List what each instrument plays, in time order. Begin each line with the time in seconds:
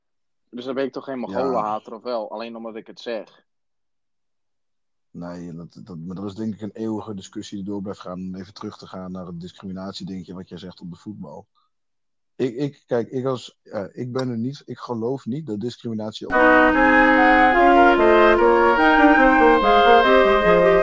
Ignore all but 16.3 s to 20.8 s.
16.30 bassoon B3, clarinet D#4, oboe F#4, flute D#5
16.73 bassoon C4, oboe G#4, flute G#5
17.15 flute F#5
17.51 bassoon C#4, clarinet F4, flute F5
17.75 oboe A#4
17.96 bassoon A3, oboe C5, flute D#5
18.37 bassoon A#3, oboe A#4, flute C#5
18.77 bassoon D#4, clarinet D#4, flute G5
18.97 bassoon D4
19.16 bassoon C4, oboe C5
19.39 bassoon A#3
19.61 bassoon G#3, clarinet G#4, flute F5
19.85 bassoon A#3
20.02 bassoon C4, clarinet G4, flute D#5
20.24 bassoon G#3
20.41 bassoon F3, clarinet G#4
20.62 clarinet G4